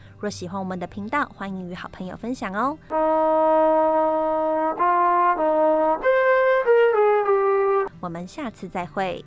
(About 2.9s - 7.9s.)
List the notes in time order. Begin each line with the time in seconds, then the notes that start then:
2.90 D#4
4.78 F4
5.37 D#4
6.02 C5
6.65 A#4
6.93 G#4
7.24 G4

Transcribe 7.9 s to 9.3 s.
我们下次再会。